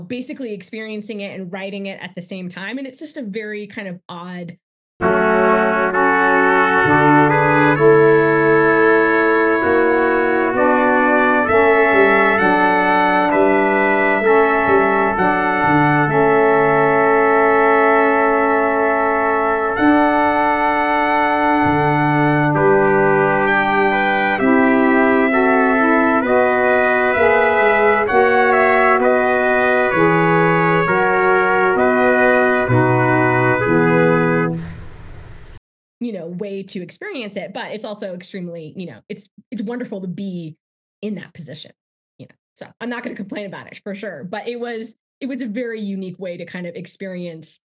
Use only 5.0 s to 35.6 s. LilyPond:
<<
  \new Staff \with { instrumentName = "trumpet" } { \time 4/4 \tempo 4 = 65 fis'4 a'4. b'8 cis''4~ | cis''2 d''4 e''4 | fis''4 e''2 fis''4 | e''1 |
fis''2. b'4 | g''4 e''2 dis''4 | e''4 fis''8 e''8 dis''4 cis''4~ | cis''4 dis''4 b'2 | }
  \new Staff \with { instrumentName = "trumpet" } { \time 4/4 cis'4 fis'4. gis'8 a'4~ | a'4 fis'2 a'4~ | a'4 b'4 a'2~ | a'1~ |
a'2. g'4~ | g'8 b'8 g'4 a'4 b'4~ | b'4 cis''4 b'2 | ais'4 b'4 fis'4 gis'4 | }
  \new Staff \with { instrumentName = "saxophone" } { \time 4/4 a4 cis'4 d'4 e'4~ | e'2 d'4 cis'4 | d'2 cis'4 d'4 | cis'1 |
d'1~ | d'4 e'4 fis'8 e'8 fis'4 | gis'4 fis'2 gis'4 | fis'2 dis'4 b4 | }
  \new Staff \with { instrumentName = "tuba" } { \time 4/4 fis2 d4 a4~ | a4 ais4 b4 a8 g8 | fis4 g4 a8 g8 fis8 d8 | a1 |
d'2 d4 g4~ | g4 c'2 b4 | ais8 gis8 ais4 b4 e4 | fis4 b4 b,4 e4 | }
>>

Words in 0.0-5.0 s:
basically experiencing it and writing it at the same time. And it's just a very kind of odd,